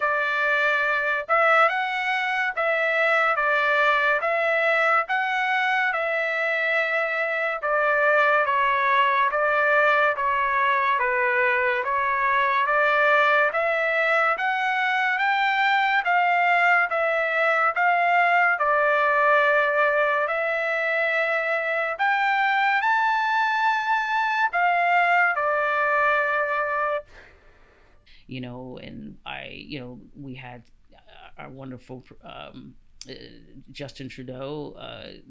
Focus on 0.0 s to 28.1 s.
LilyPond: \new Staff \with { instrumentName = "trumpet" } { \time 4/4 \tempo 4 = 71 d''4. e''8 fis''4 e''4 | d''4 e''4 fis''4 e''4~ | e''4 d''4 cis''4 d''4 | cis''4 b'4 cis''4 d''4 |
e''4 fis''4 g''4 f''4 | e''4 f''4 d''2 | e''2 g''4 a''4~ | a''4 f''4 d''2 | }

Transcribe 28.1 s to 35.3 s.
you know, and I, you know, we had uh, our wonderful um, uh, Justin Trudeau uh,